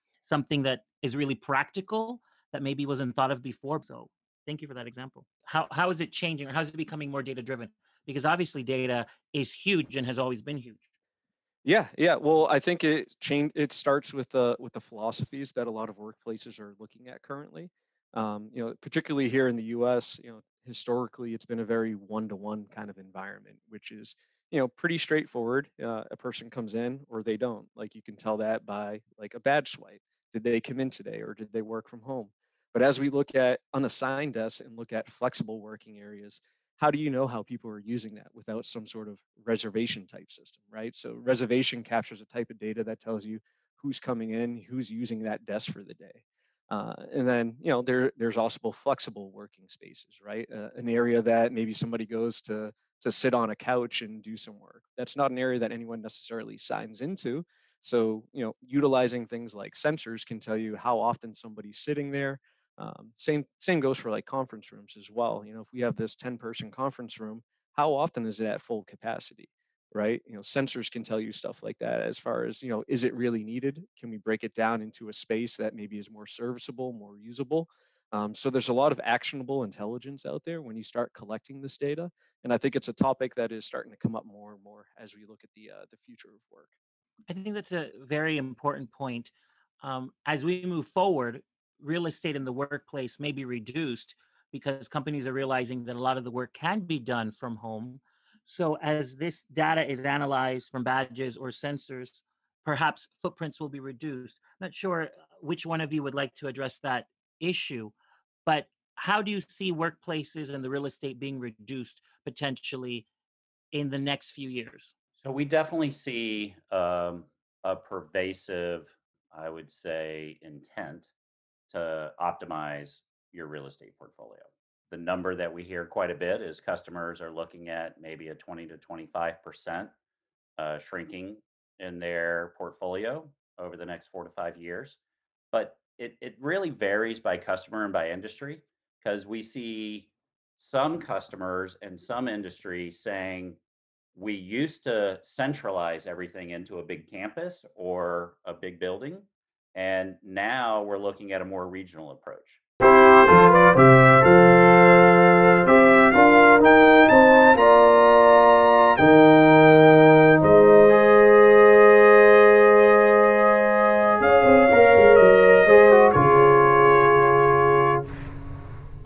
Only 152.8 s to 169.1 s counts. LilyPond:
<<
  \new Staff \with { instrumentName = "trumpet" } { \time 4/4 \tempo 4 = 126 c''4. d''8 e''4 f''4~ | f''2 e''4 f''4 | g''4 a''4 ais''2~ | ais''4 g''2. |
dis''1~ | dis''1 | f''2 dis''2 | cis''1 | }
  \new Staff \with { instrumentName = "horn" } { \time 4/4 g'4 a'8 b'8 c''2~ | c''2. ais'4~ | ais'4 c''4 d''2~ | d''4 ais'2. |
c''1~ | c''1 | cis''2. c''4 | gis'1 | }
  \new Staff \with { instrumentName = "trombone" } { \time 4/4 e'4 f'4 g'4 a'4~ | a'2 g'4 f'4 | dis'2 f'2~ | f'4 dis'2.~ |
dis'4 gis'2.~ | gis'1~ | gis'4 ais'2 gis'8 fis'8 | f'1 | }
  \new Staff \with { instrumentName = "tuba" } { \time 4/4 c'4 f4 c4 f4~ | f2 c'4 d'4 | dis'4 c'4 ais2~ | ais4 dis2. |
gis1~ | gis1 | cis'8 c'8 ais8 gis8 fis4 gis4 | cis1 | }
>>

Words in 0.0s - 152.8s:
something that is really practical that maybe wasn't thought of before. So thank you for that example. How how is it changing or how is it becoming more data driven? Because obviously data is huge and has always been huge. Yeah, yeah. Well, I think it change. It starts with the with the philosophies that a lot of workplaces are looking at currently. Um, you know, particularly here in the U.S. You know, historically it's been a very one-to-one kind of environment, which is you know pretty straightforward. Uh, a person comes in or they don't. Like you can tell that by like a badge swipe. Did they come in today or did they work from home? But as we look at unassigned desks and look at flexible working areas, how do you know how people are using that without some sort of reservation type system, right? So reservation captures a type of data that tells you who's coming in, who's using that desk for the day. Uh, and then, you know, there there's also flexible working spaces, right? Uh, an area that maybe somebody goes to to sit on a couch and do some work. That's not an area that anyone necessarily signs into. So, you know, utilizing things like sensors can tell you how often somebody's sitting there, um, same same goes for like conference rooms as well. You know, if we have this 10 person conference room, how often is it at full capacity? Right. You know, sensors can tell you stuff like that as far as, you know, is it really needed? Can we break it down into a space that maybe is more serviceable, more usable? Um, so there's a lot of actionable intelligence out there when you start collecting this data, and I think it's a topic that is starting to come up more and more as we look at the uh, the future of work. I think that's a very important point. Um, as we move forward, real estate in the workplace may be reduced because companies are realizing that a lot of the work can be done from home. So, as this data is analyzed from badges or sensors, perhaps footprints will be reduced. Not sure uh, which one of you would like to address that issue, but how do you see workplaces and the real estate being reduced potentially in the next few years? So, we definitely see um, a pervasive, I would say, intent to optimize your real estate portfolio. The number that we hear quite a bit is customers are looking at maybe a 20 to 25% uh, shrinking in their portfolio over the next four to five years. But it, it really varies by customer and by industry because we see some customers and some industries saying, we used to centralize everything into a big campus or a big building and now we're looking at a more regional approach,